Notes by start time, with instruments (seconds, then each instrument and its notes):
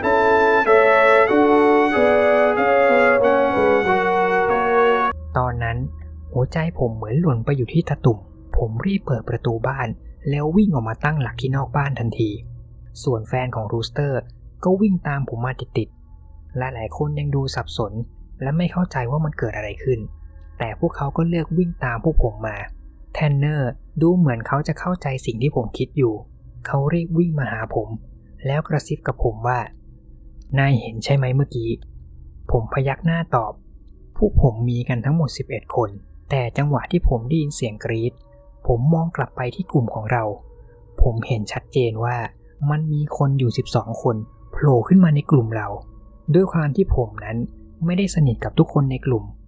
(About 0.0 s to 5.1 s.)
0.00 tuba C#4, trombone E4, horn A4, trumpet A5
0.65 tuba A3, trombone A4, horn C#5, trumpet E5
1.26 tuba D4, trombone F#4, horn A4, trumpet F#5
1.91 tuba B3, trombone G#4, horn D5
2.56 tuba C#4, horn C#5, trumpet F5
2.88 tuba B3
3.19 tuba A#3, trombone C#4, trumpet F#5
3.51 tuba G#3, horn B4
3.83 tuba F#3, trombone F#4, horn A#4
4.47 tuba A#3, trumpet C#5